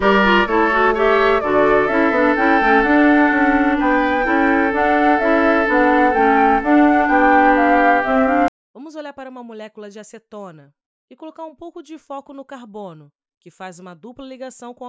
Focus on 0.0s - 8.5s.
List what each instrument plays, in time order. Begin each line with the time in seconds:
0.00 bassoon G3, clarinet G4, oboe A#4, flute D5
0.23 clarinet F4
0.46 bassoon A3, clarinet E4, oboe A4, flute C#5
0.71 clarinet F#4
0.94 clarinet G4, oboe C#5, flute E5
1.40 bassoon D3, clarinet F#4, oboe A4, flute D5
1.87 bassoon C#4, clarinet E4, flute E5
2.10 bassoon B3, clarinet D4
2.36 bassoon C#4, clarinet E4, flute G5
2.60 bassoon A3, clarinet C#4
2.81 bassoon D4, clarinet D4, flute F#5
3.30 bassoon C#4
3.77 bassoon B3, oboe B4, flute G5
4.23 bassoon C#4, clarinet E4, oboe A4
4.72 bassoon D4, clarinet D4, flute F#5
5.19 bassoon C#4, clarinet E4, flute E5
5.65 bassoon B3, clarinet D4, flute F#5
6.13 bassoon A3, clarinet C#4, flute G5
6.62 clarinet D4, bassoon D4, flute F#5
7.07 bassoon B3, oboe G4, flute G5
7.55 flute F5
8.03 clarinet C4, bassoon C4, flute E5
8.26 clarinet D4, flute F5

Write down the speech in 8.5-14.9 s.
Vamos olhar para uma molécula de acetona e colocar um pouco de foco no carbono, que faz uma dupla ligação com o